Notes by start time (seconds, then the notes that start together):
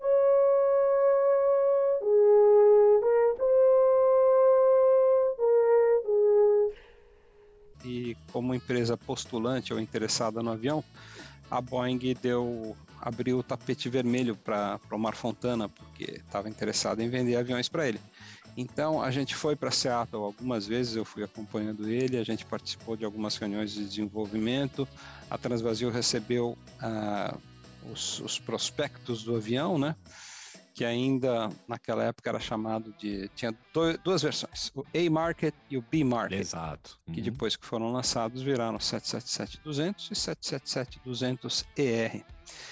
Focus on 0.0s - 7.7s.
0.00 C#5
2.01 G#4
3.02 A#4
3.39 C5
5.38 A#4
6.04 G#4